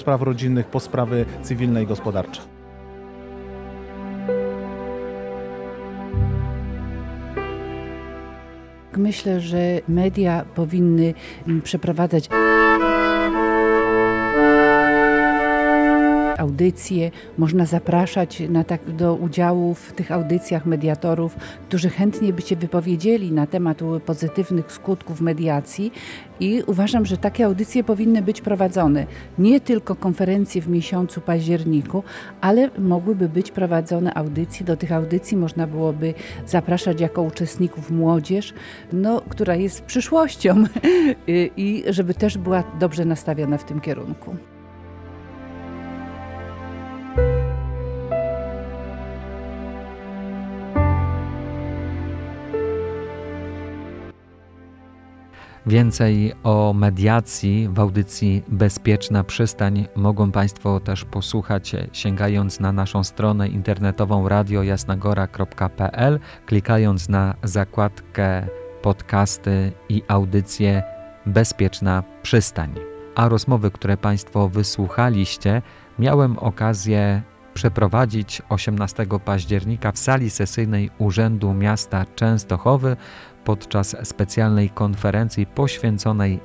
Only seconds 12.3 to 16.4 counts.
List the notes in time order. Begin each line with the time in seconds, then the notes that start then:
12.30 A3 E4 A4 C#5
12.78 G#3 B4 E5
13.32 A3 A4 C#5
13.81 A2
14.31 D3 D4 F#5
15.37 D4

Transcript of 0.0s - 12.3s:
spraw rodzinnych po sprawy cywilne i gospodarcze. Myślę, że media powinny mm, przeprowadzać